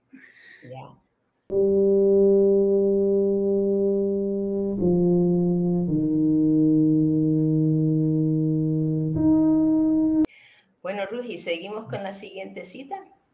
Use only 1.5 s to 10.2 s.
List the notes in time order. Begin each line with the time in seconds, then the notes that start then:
1.50 G3
4.80 F3
5.87 D#3
9.15 D#4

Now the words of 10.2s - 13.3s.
Bueno, Rugi, ¿seguimos con la siguiente cita?